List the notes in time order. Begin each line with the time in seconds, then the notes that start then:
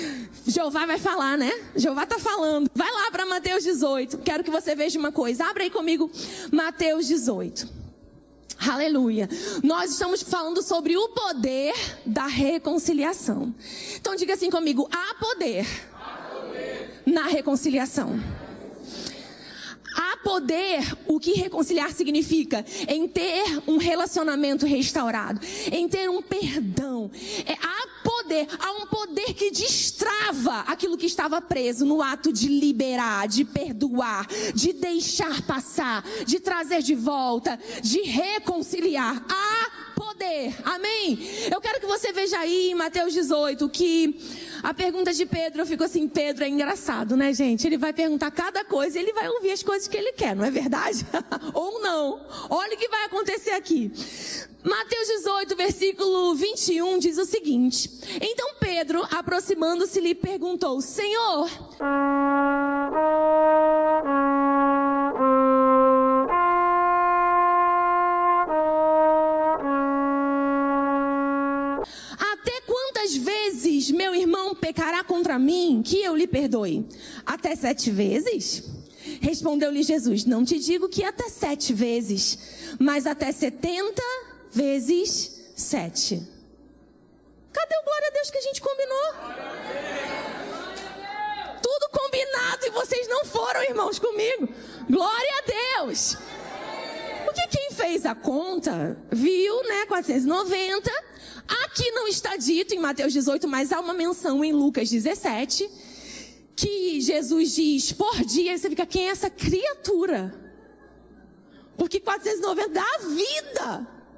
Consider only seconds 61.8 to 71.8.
61.80 C#4
62.94 D#4
64.03 C#4
65.16 C4
66.29 F4
68.47 D#4
69.59 C#4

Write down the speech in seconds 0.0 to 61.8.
Jeová vai falar, né? Jeová tá falando. Vai lá para Mateus 18. Quero que você veja uma coisa. Abra aí comigo Mateus 18. Aleluia. Nós estamos falando sobre o poder da reconciliação. Então diga assim comigo: há poder, há poder. na reconciliação. Poder, o que reconciliar significa? Em ter um relacionamento restaurado, em ter um perdão. É, há poder, há um poder que destrava aquilo que estava preso no ato de liberar, de perdoar, de deixar passar, de trazer de volta, de reconciliar. Há poder, amém? Eu quero que você veja aí em Mateus 18 que a pergunta de Pedro, eu fico assim, Pedro é engraçado, né, gente? Ele vai perguntar cada coisa ele vai ouvir as coisas que ele quer, não é verdade? Ou não. Olha o que vai acontecer aqui. Mateus 18, versículo 21 diz o seguinte: Então Pedro, aproximando-se, lhe perguntou: Senhor,